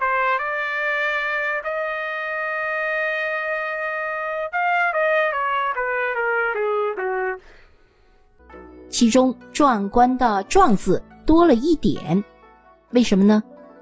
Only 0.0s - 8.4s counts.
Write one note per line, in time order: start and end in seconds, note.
0.00 0.38 C5
0.38 1.62 D5
1.64 4.51 D#5
4.52 4.93 F5
4.93 5.32 D#5
5.32 5.73 C#5
5.75 6.15 B4
6.15 6.54 A#4
6.54 6.95 G#4
6.97 7.38 F#4